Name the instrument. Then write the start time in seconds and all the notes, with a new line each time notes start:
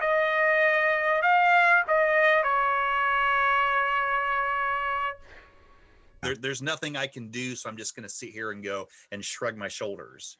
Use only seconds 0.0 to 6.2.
trumpet
0.00 D#5
1.22 F5
1.87 D#5
2.43 C#5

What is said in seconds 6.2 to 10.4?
there, there's nothing I can do, so I'm just gonna sit here and go and shrug my shoulders.